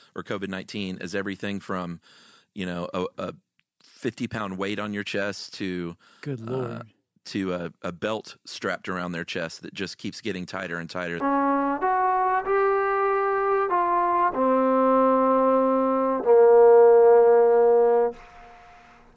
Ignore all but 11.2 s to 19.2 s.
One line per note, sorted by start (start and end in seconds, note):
11.20 11.81 C#4
11.81 12.44 F#4
12.45 13.69 G4
13.69 14.32 F4
14.34 16.23 C4
16.23 18.13 A#3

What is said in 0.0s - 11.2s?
or COVID nineteen as everything from you know a, a fifty pound weight on your chest to Good lord. to a, a belt strapped around their chest that just keeps getting tighter and tighter